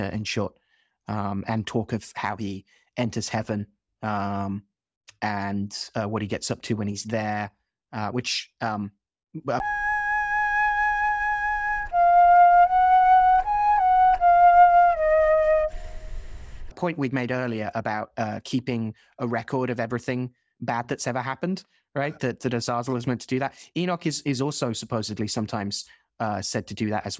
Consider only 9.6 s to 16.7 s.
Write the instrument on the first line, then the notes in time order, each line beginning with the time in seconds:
flute
9.60 G#5
11.91 F5
12.65 F#5
13.44 G#5
13.78 F#5
14.18 F5
14.94 D#5